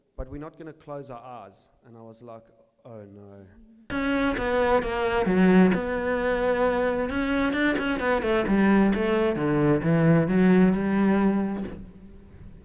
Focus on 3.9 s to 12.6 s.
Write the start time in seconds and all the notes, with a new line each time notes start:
3.90 C#4
4.37 B3
4.82 A#3
5.26 F#3
5.74 B3
7.09 C#4
7.53 D4
7.78 C#4
8.00 B3
8.22 A3
8.47 G3
8.94 A3
9.35 D3
9.82 E3
10.28 F#3
10.72 G3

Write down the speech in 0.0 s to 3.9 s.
but we're not going to close our eyes. And I was like, Oh no,